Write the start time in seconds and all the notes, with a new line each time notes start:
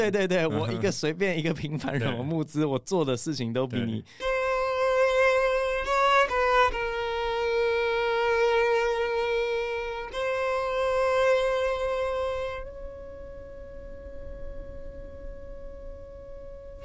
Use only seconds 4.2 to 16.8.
4.20 C5
5.85 C#5
6.29 B4
6.71 A#4
10.12 C5
12.63 C#5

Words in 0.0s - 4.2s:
对对对， 我一个随便一个平凡人，我募资，我做的事情都比你